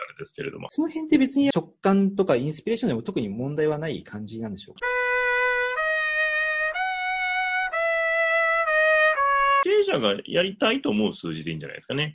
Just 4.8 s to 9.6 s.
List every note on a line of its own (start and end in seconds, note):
4.81 5.76 B4
5.76 6.73 D#5
6.74 7.70 F#5
7.72 8.66 E5
8.66 9.14 D#5
9.15 9.63 C#5